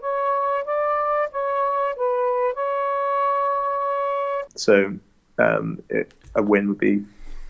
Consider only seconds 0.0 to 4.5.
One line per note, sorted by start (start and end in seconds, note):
0.00 0.64 C#5
0.64 1.28 D5
1.31 1.95 C#5
1.96 2.53 B4
2.53 4.45 C#5